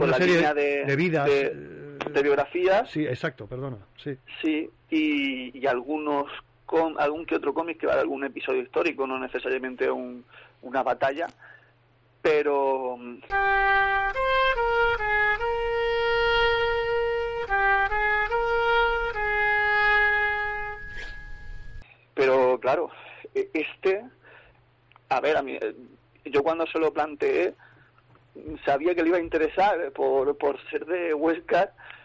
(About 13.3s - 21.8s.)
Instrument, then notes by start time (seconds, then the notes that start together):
oboe
13.30 G4
14.14 C5
14.55 A#4
14.98 G#4
15.38 A#4
17.48 G4
17.89 G#4
18.29 A#4
19.14 G#4